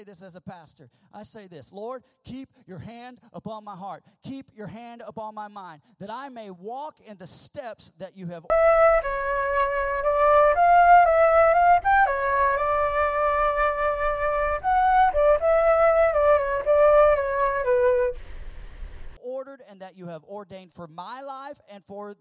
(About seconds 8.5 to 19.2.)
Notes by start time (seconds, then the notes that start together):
8.50 E5
9.02 C#5
10.03 D5
10.55 F5
11.05 E5
11.53 F5
11.84 G5
12.06 C#5
12.57 D5
14.61 F#5
15.12 D5
15.40 E5
16.13 D5
16.38 C#5
16.65 D5
17.16 C#5
17.64 B4